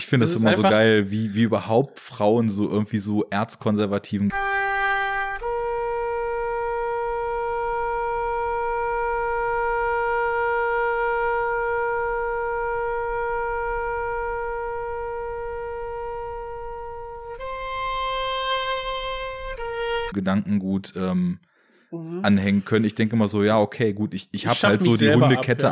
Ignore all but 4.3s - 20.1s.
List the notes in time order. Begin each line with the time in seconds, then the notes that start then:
4.30 G4
5.41 A#4
17.38 C5
19.57 A#4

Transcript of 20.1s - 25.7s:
Gedankengut ähm, Mhm. anhängen können. Ich denke immer so, ja, okay, gut, ich, ich habe halt so die selber Hundekette ab,